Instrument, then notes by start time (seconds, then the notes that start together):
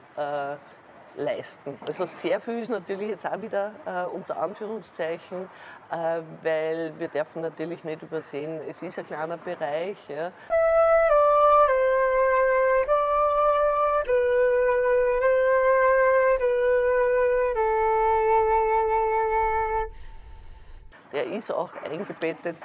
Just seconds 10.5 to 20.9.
flute
10.50 E5
11.09 D5
11.68 C5
12.86 D5
14.06 B4
15.21 C5
16.39 B4
17.55 A4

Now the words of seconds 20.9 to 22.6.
der ist auch eingebettet